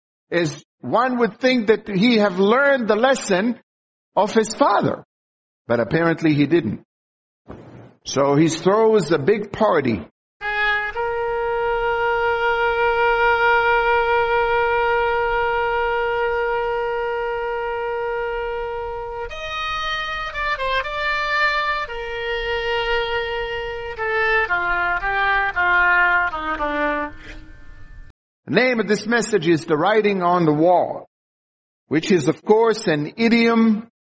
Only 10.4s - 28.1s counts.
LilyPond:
\new Staff \with { instrumentName = "oboe" } { \time 4/4 \tempo 4 = 115 gis'4 ais'2.~ | ais'1~ | ais'1~ | ais'1~ |
ais'4 dis''2 d''8 c''8 | d''2 ais'2~ | ais'2 a'4 f'4 | g'4 f'4. dis'8 d'4 | }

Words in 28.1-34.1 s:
The name of this message is the writing on the wall, which is of course an idiom